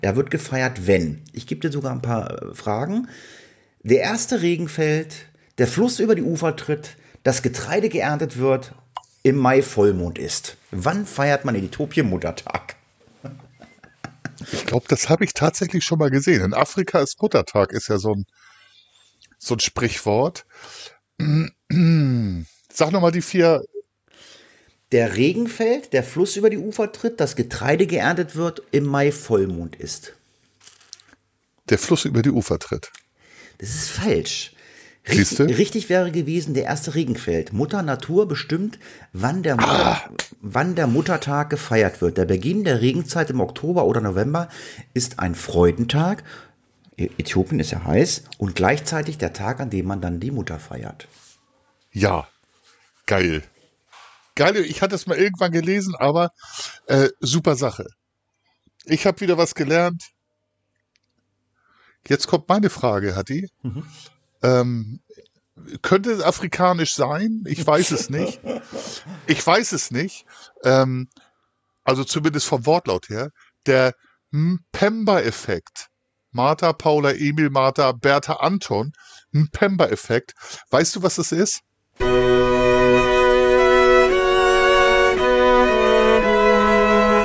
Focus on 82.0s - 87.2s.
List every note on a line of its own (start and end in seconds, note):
82.00 83.04 B2
82.00 86.20 F#4
82.00 84.09 B4
82.00 83.57 D#5
83.04 84.09 B3
83.57 84.10 E5
84.09 85.16 A#3
84.09 85.14 C#5
84.09 85.16 F#5
85.16 85.68 B3
85.16 87.24 B4
85.16 86.22 D#5
85.68 86.21 A3
86.20 87.24 G#3
86.20 87.24 G#4
86.20 87.24 E5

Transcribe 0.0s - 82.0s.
Er wird gefeiert, wenn. Ich gebe dir sogar ein paar äh, Fragen. Der erste Regen fällt, der Fluss über die Ufer tritt, das Getreide geerntet wird, im Mai Vollmond ist. Wann feiert man in Äthiopien Muttertag? Ich glaube, das habe ich tatsächlich schon mal gesehen. In Afrika ist Muttertag, ist ja so ein, so ein Sprichwort. Sag nochmal die vier. Der Regen fällt, der Fluss über die Ufer tritt, das Getreide geerntet wird, im Mai Vollmond ist. Der Fluss über die Ufer tritt. Das ist falsch. Richtig, richtig wäre gewesen, der erste Regen fällt. Mutter Natur bestimmt, wann der, Mutter, wann der Muttertag gefeiert wird. Der Beginn der Regenzeit im Oktober oder November ist ein Freudentag. Äthiopien ist ja heiß und gleichzeitig der Tag, an dem man dann die Mutter feiert. Ja, geil. Geil, ich hatte es mal irgendwann gelesen, aber äh, super Sache. Ich habe wieder was gelernt. Jetzt kommt meine Frage, Hatti. Ähm, könnte es afrikanisch sein? Ich weiß es nicht. Ich weiß es nicht. Ähm, also zumindest vom Wortlaut her. Der Mpemba-Effekt. Martha, Paula, Emil, Martha, Bertha, Anton. Mpemba-Effekt. Weißt du, was das ist?